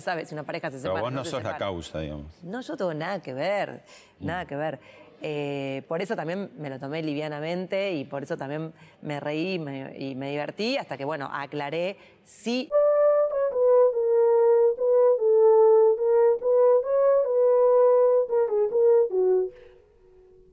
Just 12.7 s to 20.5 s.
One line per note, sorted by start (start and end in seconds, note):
12.70 13.30 D5
13.30 13.51 C#5
13.52 13.92 B4
13.92 14.75 A#4
14.77 15.18 B4
15.18 15.97 A4
15.97 16.39 A#4
16.41 16.82 B4
16.83 17.24 C#5
17.24 18.28 B4
18.28 18.48 A#4
18.48 18.69 G#4
18.71 19.09 A#4
19.09 19.51 F#4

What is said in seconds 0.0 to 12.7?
sabe si una pareja se Pero separa. vos no se sos la causa, digamos. No, yo tengo nada que ver, Mm. nada que ver. Eh, por eso también me lo tomé livianamente y por eso también me reí y me, y me divertí hasta que, bueno, aclaré, sí,